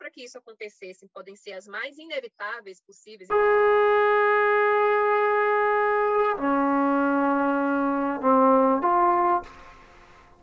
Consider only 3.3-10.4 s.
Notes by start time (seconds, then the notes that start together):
3.30 G#4
6.37 C#4
8.20 C4
8.81 F4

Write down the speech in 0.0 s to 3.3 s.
para que isso acontecesse podem ser as mais inevitáveis possíveis,